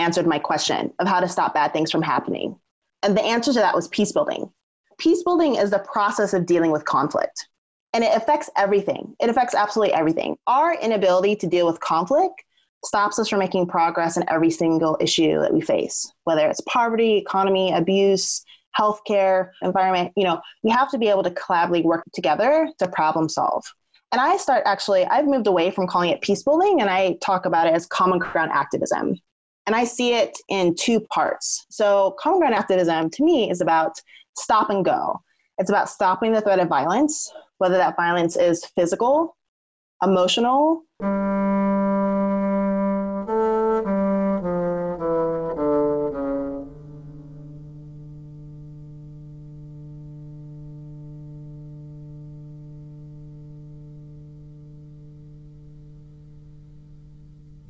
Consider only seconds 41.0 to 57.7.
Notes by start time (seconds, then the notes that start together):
41.00 G3
43.26 A3
43.84 G3
44.40 F3
44.97 E3
45.55 D3
46.10 C#3
46.63 D3